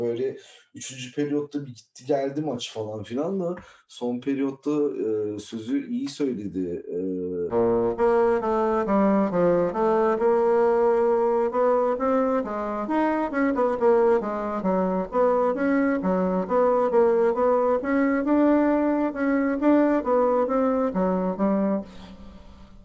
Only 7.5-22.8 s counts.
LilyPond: \new Staff \with { instrumentName = "bassoon" } { \time 4/4 \tempo 4 = 134 ais,4 ais4 a4 g4 | f4 a4 ais2~ | ais4 b4 c'4 gis4 | dis'4 cis'8 b8 ais4 gis4 |
fis4 b4 cis'4 fis4 | b4 ais4 b4 cis'4 | d'2 cis'4 d'4 | b4 c'4 fis4 g4 | }